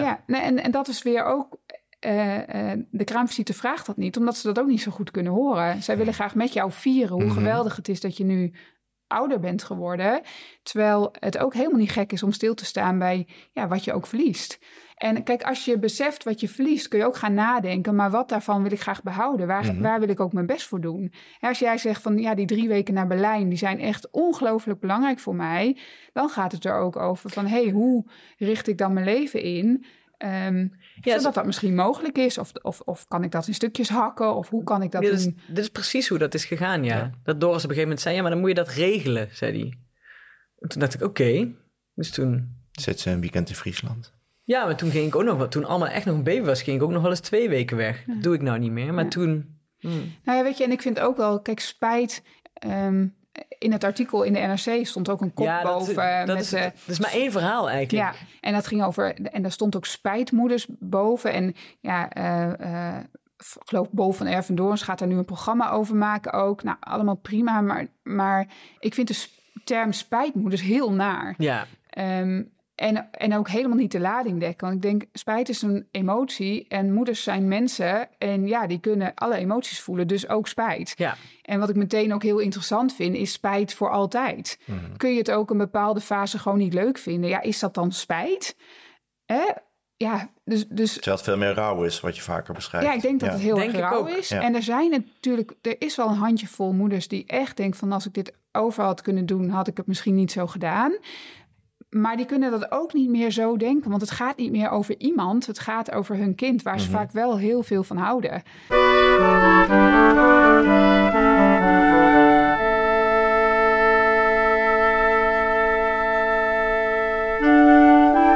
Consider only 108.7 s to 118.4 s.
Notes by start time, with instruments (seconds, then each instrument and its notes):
108.70 bassoon B3, clarinet F#4, oboe B4, flute D5
109.17 bassoon F#3, oboe A4
109.40 clarinet E4, flute C#5
109.67 bassoon G3, clarinet D4, oboe G4, flute B4
109.90 bassoon A3, flute C#5
110.14 bassoon B3, oboe F#4, flute D5
110.42 bassoon A3
110.63 bassoon G3, oboe B4, flute E5
111.11 bassoon A3, clarinet C#4, oboe A4
111.35 bassoon G3
111.58 bassoon F#3, clarinet D4, flute F#5
111.88 bassoon E3
112.10 bassoon D3
112.57 bassoon A3, clarinet C#4, flute E5
117.39 clarinet D4, bassoon D4, flute F#5
118.12 clarinet E4, flute G5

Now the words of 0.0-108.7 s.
Ja, nee, en, en dat is weer ook. Eh, eh, de kraamvisite vraagt dat niet, omdat ze dat ook niet zo goed kunnen horen. Zij willen graag met jou vieren hoe Mhm. geweldig het is dat je nu ouder bent geworden. Terwijl het ook helemaal niet gek is om stil te staan bij ja, wat je ook verliest. En kijk, als je beseft wat je verliest, kun je ook gaan nadenken. Maar wat daarvan wil ik graag behouden? Waar, Mhm. waar wil ik ook mijn best voor doen? Ja, als jij zegt van ja, die drie weken naar Berlijn, die zijn echt ongelooflijk belangrijk voor mij. Dan gaat het er ook over van hé, hey, hoe richt ik dan mijn leven in? Ehm, Ja, zodat dat misschien mogelijk is. Of, of, of kan ik dat in stukjes hakken? Of hoe kan ik dat Dit, is, doen? dit is precies hoe dat is gegaan, ja. Dat Doris op een gegeven moment zei, ja, maar dan moet je dat regelen, zei hij. En toen dacht ik, oké. Dus toen... Zit ze een weekend in Friesland? Ja, maar toen ging ik ook nog, toen allemaal echt nog een baby was, ging ik ook nog wel eens twee weken weg. Dat doe ik nou niet meer, maar Ja. toen... hmm. Nou ja, weet je, en ik vind ook wel, kijk, spijt. ehm, in het artikel in de NRC stond ook een kop ja, dat, boven. dat, met, is, dat is maar één verhaal eigenlijk. Ja, en dat ging over, en daar stond ook spijtmoeders boven. En ja, eh, eh, ik geloof Bo van Ervendoorns gaat daar nu een programma over maken ook. Nou, allemaal prima, maar, maar ik vind de term spijtmoeders heel naar. Ja, Ehm, en, en ook helemaal niet de lading dekken. Want ik denk, spijt is een emotie en moeders zijn mensen. En ja, die kunnen alle emoties voelen, dus ook spijt. ja. En wat ik meteen ook heel interessant vind, is spijt voor altijd. Kun je het ook een bepaalde fase gewoon niet leuk vinden? Ja, is dat dan spijt? Hè? Ja, dus, dus Terwijl het veel meer rouw is, wat je vaker beschrijft. ja, ik denk dat het heel Denk erg rauw is. Ja. En er zijn natuurlijk, er is wel een handjevol moeders die echt denken van als ik dit over had kunnen doen, had ik het misschien niet zo gedaan. Maar die kunnen dat ook niet meer zo denken, want het gaat niet meer over iemand, het gaat over hun kind, waar ze vaak wel heel veel van houden.